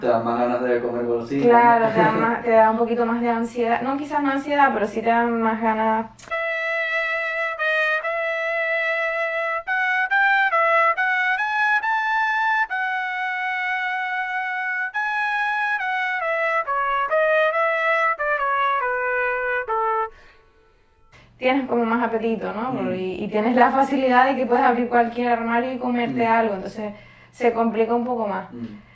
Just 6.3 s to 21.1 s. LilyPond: \new Staff \with { instrumentName = "trumpet" } { \time 4/4 \tempo 4 = 139 e''2. dis''4 | e''2.~ e''8. fis''16~ | fis''8. g''4 e''4 fis''4 gis''16~ | gis''8. a''2 fis''4~ fis''16~ |
fis''1 | gis''2 fis''4 e''4 | cis''4 dis''4 e''4. d''8 | cis''4 b'2 a'4 | }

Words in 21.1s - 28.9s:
Tienes como más apetito, ¿no? Mm. Y, y tienes la facilidad de que puedes abrir cualquier armario y comerte Mm. algo. Entonces se complica un poco más. Mm.